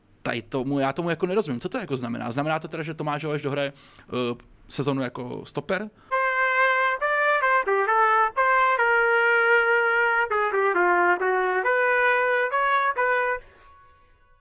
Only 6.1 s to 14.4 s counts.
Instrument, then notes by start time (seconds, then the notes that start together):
trumpet
6.10 C5
7.00 D5
7.41 C5
7.66 G4
7.86 A4
8.36 C5
8.77 A#4
10.30 G#4
10.52 G4
10.74 F4
11.20 F#4
11.63 B4
12.51 C#5
12.96 B4